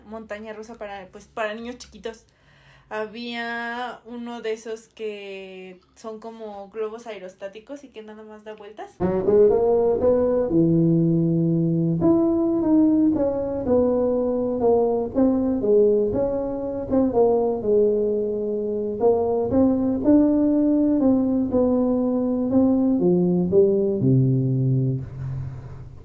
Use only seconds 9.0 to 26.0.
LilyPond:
\new Staff \with { instrumentName = "tuba" } { \time 4/4 \tempo 4 = 120 fis8 gis8 ais4 b4 e4~ | e2 e'4~ e'16 dis'8.~ | dis'16 cis'4 b2 ais8.~ | ais16 c'4 gis4 cis'4. c'16~ |
c'16 ais4 gis2~ gis8. | ais4 c'4 d'2 | c'4 b2 c'4 | f4 g4 c2 | }